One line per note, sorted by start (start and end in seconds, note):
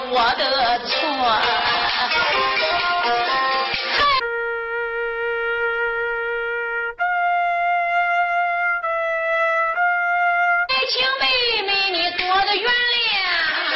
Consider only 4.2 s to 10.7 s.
4.20 6.94 A#4
6.98 8.82 F5
8.82 9.74 E5
9.75 10.67 F5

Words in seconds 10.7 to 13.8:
请妹妹你多多原谅。